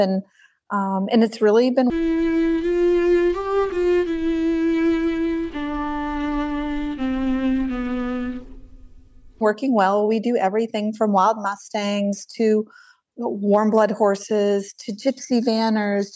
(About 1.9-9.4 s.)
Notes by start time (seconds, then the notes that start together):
1.90 E4
2.62 F4
3.34 G4
3.72 F4
4.06 E4
5.53 D4
6.97 C4
7.68 B3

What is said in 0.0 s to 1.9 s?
and um, and it's really been